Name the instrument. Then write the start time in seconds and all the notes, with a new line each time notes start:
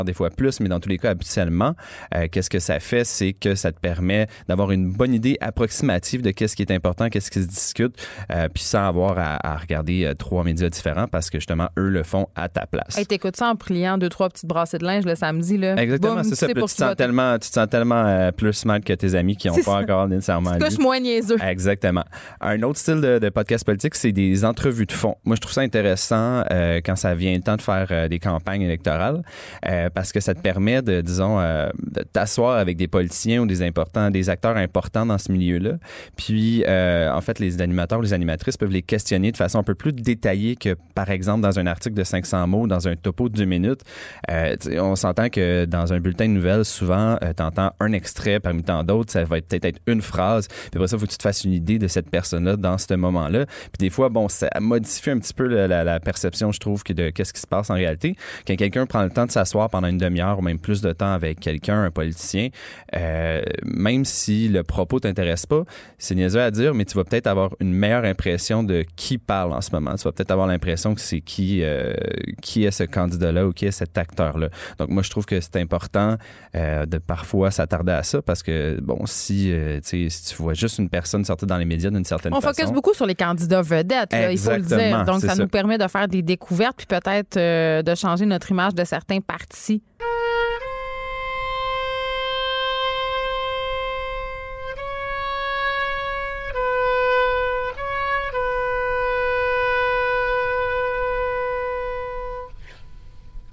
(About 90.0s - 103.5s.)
oboe
90.00 A#4
90.60 C5
94.76 C#5
96.54 B4
97.76 C#5
98.32 B4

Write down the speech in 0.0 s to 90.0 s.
des fois plus, mais dans tous les cas, habituellement, euh, qu'est-ce que ça fait? C'est que ça te permet d'avoir une bonne idée approximative de qu'est-ce qui est important, qu'est-ce qui se discute, euh, puis sans avoir à, à regarder euh, trois médias différents parce que justement, eux le font à ta place. Hey, t'écoutes ça en pliant deux, trois petites brassées de linge le samedi, là. Exactement, c'est ça. tu, te sens tellement, tu te sens tellement plus smart que tes amis qui n'ont pas ça. encore nécessairement Tu moins niaiseux. Exactement. Un autre style de, de podcast politique, c'est des entrevues de fond. Moi, je trouve ça intéressant euh, quand ça vient le temps de faire euh, des campagnes électorales euh, parce que ça te permet de, disons, euh, de t'asseoir avec des politiciens ou des importants, des acteurs importants dans ce milieu-là. Puis, euh, en fait, les animateurs ou les animatrices peuvent les questionner de façon un peu plus détaillée que, par exemple, dans un article de 500 mots, dans un topo de deux minutes. Euh, tu sais, on s'entend que dans un bulletin de nouvelles, souvent, euh, t'entends un extrait parmi tant d'autres. Ça va être- peut-être être une phrase. Puis après ça, il faut que tu te fasses une idée de cette personne-là dans ce moment-là. Puis des fois, bon, ça modifie un petit peu la, la- la perception, je trouve, de qu'est-ce qui se passe en réalité. Quand quelqu'un prend le temps de s'asseoir pendant une demi-heure ou même plus de temps avec quelqu'un, un politicien, euh, même si le propos t'intéresse pas, c'est niaiseux à dire, mais tu vas peut-être avoir une meilleure impression de qui parle en ce moment. Tu vas peut-être avoir l'impression que c'est qui, euh, qui est ce candidat-là ou qui est cet acteur-là. Donc moi, je trouve que c'est important euh, de parfois s'attarder à ça parce que, bon, si, tu sais, si tu vois juste une personne sortir dans les médias d'une certaine On façon... focus beaucoup sur les candidats vedettes, là, il faut le dire. Donc, ça. nous permet de faire des découvertes puis peut-être euh, de changer notre image de certains partis.